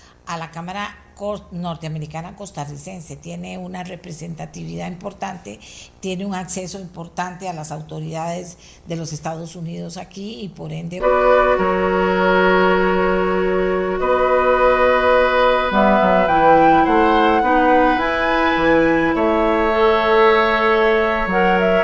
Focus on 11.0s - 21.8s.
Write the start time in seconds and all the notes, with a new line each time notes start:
11.00 B3 F#4 B4 D5
11.58 F#3 A#4 C#5
13.99 B3 B4 D#5
15.70 G3 B3 E5
16.01 F#3
16.27 E3 E4 G5
16.84 A3 C5 F#5
17.41 B3 D#4 B4
17.97 E4 G#5
18.56 E3
19.15 A3 C#5 E5
19.70 A4
21.26 F#3 A#4 F#5
21.59 E5